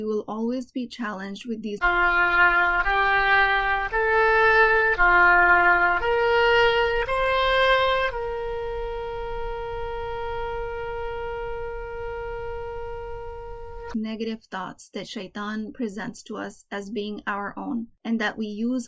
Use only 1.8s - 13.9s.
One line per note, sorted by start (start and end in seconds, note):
1.80 2.83 F4
2.83 3.89 G4
3.91 4.97 A4
4.97 6.00 F4
6.00 7.05 A#4
7.07 8.12 C5
8.12 13.91 A#4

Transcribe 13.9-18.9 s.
negative thoughts that shaitan presents to us as being our own, and that we use